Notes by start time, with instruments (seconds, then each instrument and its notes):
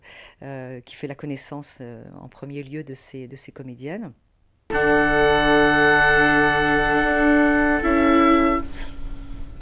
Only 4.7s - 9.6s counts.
4.70 bassoon D3, viola D4, oboe A4 F#5
7.03 bassoon D4
7.82 bassoon C#4, viola E4, oboe E5